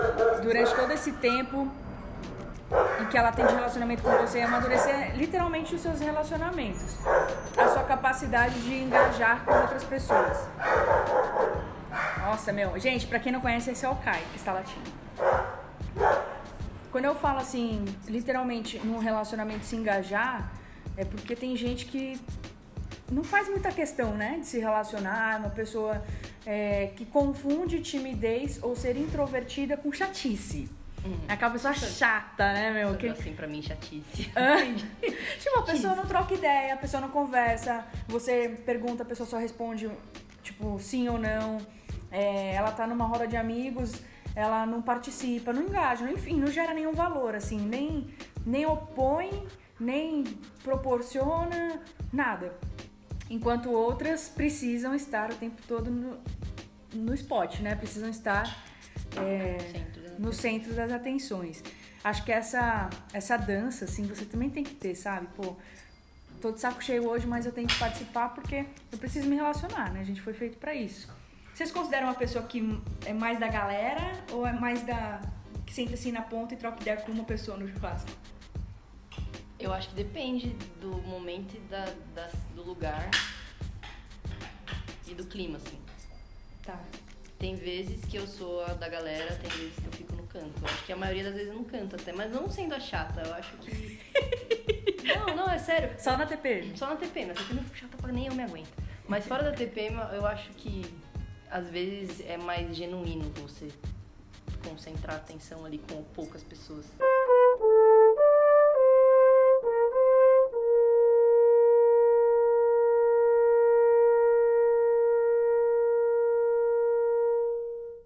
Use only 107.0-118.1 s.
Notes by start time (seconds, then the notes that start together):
107.00 C5
107.26 B4
107.60 A4
108.17 D5
108.74 C5
109.63 A#4
109.91 C5
110.52 A#4